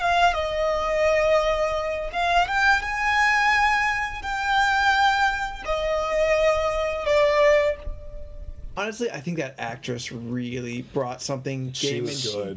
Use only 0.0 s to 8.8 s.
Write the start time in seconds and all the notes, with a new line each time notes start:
0.00 F5
0.33 D#5
2.12 F5
2.47 G5
2.82 G#5
4.22 G5
5.65 D#5
7.05 D5